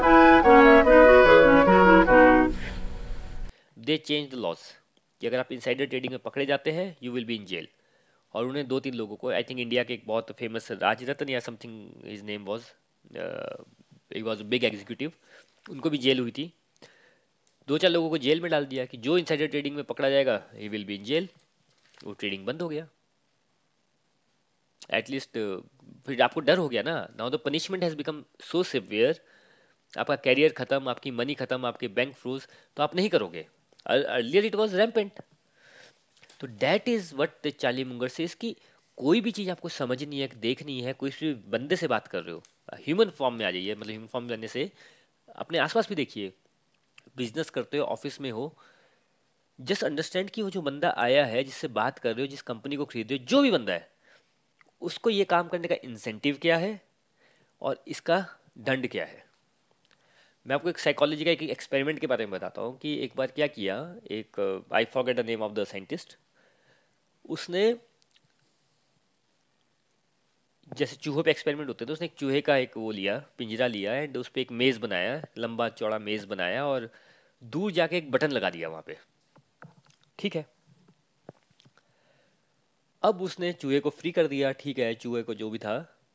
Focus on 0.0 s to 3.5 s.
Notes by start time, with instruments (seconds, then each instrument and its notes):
0.00 bassoon E4, clarinet E4, oboe B4, flute G#5
0.41 bassoon A#3, clarinet C#4, oboe C#5, flute F#5
0.64 flute E5
0.83 bassoon B3, clarinet D#4, oboe B4, flute D#5
1.05 clarinet F#4
1.24 bassoon E3, clarinet G#4, flute C#5
1.43 clarinet C#4
1.65 bassoon F#3, clarinet F#4, oboe A#4
1.84 clarinet E4
2.05 bassoon B2, clarinet D#4, oboe F#4, flute B4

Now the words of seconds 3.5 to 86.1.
दे चेंज द लॉस कि अगर आप इनसाइडर ट्रेडिंग में पकड़े जाते हैं you will be in jail और उन्हें दो तीन लोगों को आई थिंक इंडिया के एक बहुत फ़ेमस राज रतन या something his name was he was big executive उनको भी जेल हुई थी। दो चार लोगों को जेल में डाल दिया कि जो इनसाइडर ट्रेडिंग में पकड़ा जाएगा he will be in jail वो ट्रेडिंग बंद हो गया। एटलीस्ट uh, फिर आपको डर हो गया ना? Now the punishment has become so severe आपका कैरियर खत्म आपकी मनी खत्म आपके बैंक फ्रोज तो आप नहीं करोगे। अर्लियर इट वॉज़ रैम्पेंट तो that is what the Charlie Munger से इसकी कोई भी चीज़ आपको समझनी है, देखनी है, कोई भी बंदे से बात कर रहे हो ह्यूमन फॉर्म में आ जाइए मतलब ह्यूमन फॉर्म में आने से अपने आसपास भी देखिए बिज़नेस करते हो ऑफ़िस में हो जस्ट अंडरस्टैंड कि वो जो बंदा आया है, जिससे बात कर रहे हो, जिस कंपनी को खरीद रहे हो, जो भी बंदा है, उसको ये काम करने का इंसेंटिव क्या है और इसका दंड क्या है? मैं आपको एक साइकोलॉजी का एक एक्सपेरिमेंट के बारे में बताता हूँ कि एक बार क्या किया, एक I forget the name of the scientist उसने, जैसे चूहों पे एक्सपेरिमेंट होते थे, उसने एक चूहे का एक वो लिया, पिंजरा लिया एंड उस पर एक मेज़ बनाया, लंबा चौड़ा मेज़ बनाया, और दूर जाके एक बटन लगा दिया वहाँ पे। ठीक है? अब उसने चूहे को फ्री कर दिया, ठीक है, चूहे को जो भी था।